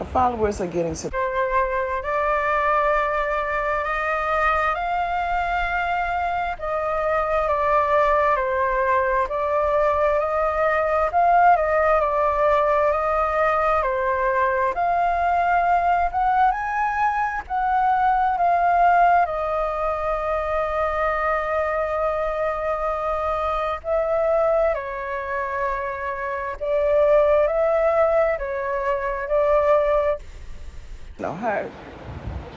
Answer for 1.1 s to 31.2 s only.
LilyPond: \new Staff \with { instrumentName = "flute" } { \time 4/4 \tempo 4 = 66 c''4 d''2 dis''4 | f''2 dis''4 d''4 | c''4 d''4 dis''4 f''8 dis''8 | d''4 dis''4 c''4 f''4~ |
f''8 fis''8 gis''4 fis''4 f''4 | dis''1~ | dis''4 e''4 cis''2 | d''4 e''4 cis''4 d''4 | }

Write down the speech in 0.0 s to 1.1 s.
followers are getting to